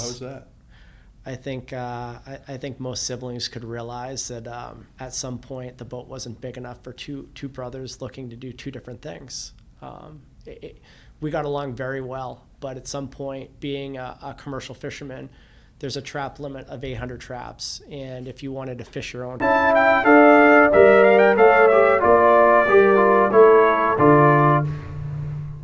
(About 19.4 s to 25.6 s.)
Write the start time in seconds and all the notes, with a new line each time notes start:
19.40 C#4 E4 E5 A5
19.74 G5
20.03 D4 A4 D5 F5
20.72 G3 A#4 E5
21.03 F5
21.18 G5
21.36 A3 A4 C#5 F5
21.67 G4 E5
22.00 A#3 F4 D5
22.66 G3 G4 A#4
22.96 F4
23.30 A3 E4 A4 C#5
23.98 D3 F4 D5